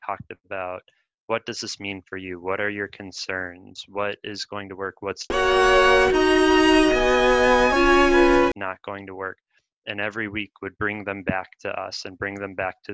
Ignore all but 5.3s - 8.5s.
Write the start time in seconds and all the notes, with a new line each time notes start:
5.30 A#3 F#4 C#5 F#5
6.10 D#4 D#5 A#5
6.92 B3 G#5
7.71 C#4 F4 C#5
8.12 B4